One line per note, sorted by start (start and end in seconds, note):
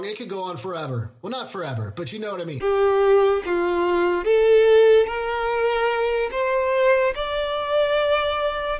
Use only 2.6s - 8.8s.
2.60 3.42 G4
3.46 4.24 F4
4.24 5.06 A4
5.06 6.29 A#4
6.31 7.13 C5
7.15 8.79 D5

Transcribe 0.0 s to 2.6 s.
It could go on forever. Well, not forever, but you know what I mean.